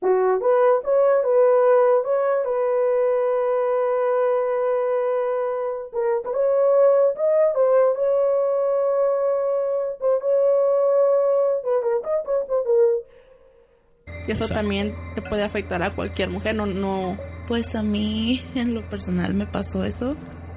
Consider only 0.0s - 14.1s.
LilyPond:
\new Staff \with { instrumentName = "horn" } { \time 4/4 \tempo 4 = 147 fis'4 b'4 cis''4 b'4~ | b'4 cis''4 b'2~ | b'1~ | b'2~ b'8 ais'8. b'16 cis''8~ |
cis''4. dis''4 c''4 cis''8~ | cis''1~ | cis''8 c''8 cis''2.~ | cis''8 b'8 ais'8 dis''8 cis''8 c''8 ais'4 | }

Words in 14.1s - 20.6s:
Y eso Exacto. también te puede afectar a cualquier mujer. No, no. Pues a mí en lo personal me pasó eso,